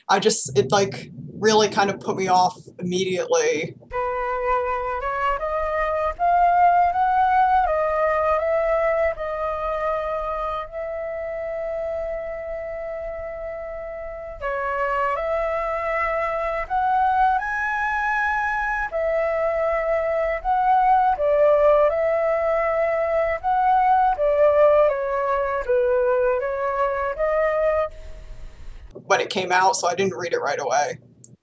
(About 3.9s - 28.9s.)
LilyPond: \new Staff \with { instrumentName = "flute" } { \time 4/4 \tempo 4 = 80 b'4. cis''8 dis''4 f''4 | fis''4 dis''4 e''4 dis''4~ | dis''4 e''2.~ | e''2 cis''4 e''4~ |
e''4 fis''4 gis''2 | e''2 fis''4 d''4 | e''2 fis''4 d''4 | cis''4 b'4 cis''4 dis''4 | }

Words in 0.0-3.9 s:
I just it like really kind of put me off immediately